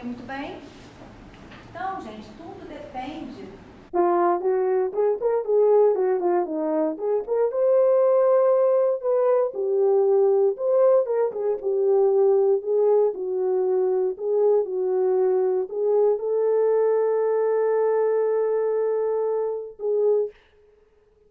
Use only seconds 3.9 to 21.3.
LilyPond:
\new Staff \with { instrumentName = "horn" } { \time 4/4 \tempo 4 = 117 f'4 fis'4 gis'8 ais'8 gis'4 | fis'8 f'8 dis'4 gis'8 ais'8 c''4~ | c''2 b'4 g'4~ | g'4 c''4 ais'8 gis'8 g'4~ |
g'4 gis'4 fis'2 | gis'4 fis'2 gis'4 | a'1~ | a'2. gis'4 | }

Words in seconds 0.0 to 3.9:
muito bem. Então, gente, tudo depende